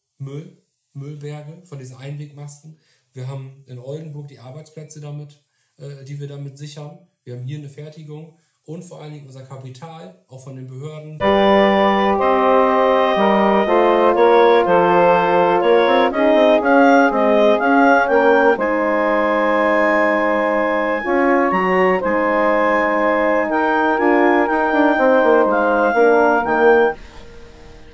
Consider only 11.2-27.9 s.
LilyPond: <<
  \new Staff \with { instrumentName = "clarinet" } { \time 4/4 \tempo 4 = 122 d''2 dis''2~ | dis''2 cis''4 c''4~ | c''4 cis''4 dis''4 f''4 | dis''4 f''4 g''4 gis''4~ |
gis''1~ | gis''4 ais''4 gis''2~ | gis''4 g''4 gis''4 g''4~ | g''4 f''2 g''4 | }
  \new Staff \with { instrumentName = "saxophone" } { \time 4/4 b'2 c''2 | ais'4 c''4 ais'4 a'4~ | a'4 ais'4 gis'2~ | gis'2 ais'4 c''4~ |
c''1 | cis''2 c''2~ | c''4 ais'2. | c''2 ais'2 | }
  \new Staff \with { instrumentName = "horn" } { \time 4/4 g'1~ | g'4 f'2.~ | f'2 dis'4 cis'4 | gis4 cis'2 dis'4~ |
dis'1 | f'4 fis'4 dis'2~ | dis'2 f'4 dis'4~ | dis'2 d'4 ais4 | }
  \new Staff \with { instrumentName = "bassoon" } { \time 4/4 g2 c'2 | g4 a4 ais4 f4~ | f4 ais8 c'8 cis'8 c'8 cis'4 | c'4 cis'4 ais4 gis4~ |
gis1 | cis'4 fis4 gis2~ | gis4 dis'4 d'4 dis'8 d'8 | c'8 ais8 gis4 ais4 dis4 | }
>>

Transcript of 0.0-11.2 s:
Müll, Müllberge von diesen Einwegmasken. Wir haben in Oldenburg die Arbeitsplätze damit, äh, die wir damit sichern. wir haben hier eine Fertigung und vor allen Dingen unser Kapital, auch von den Behörden,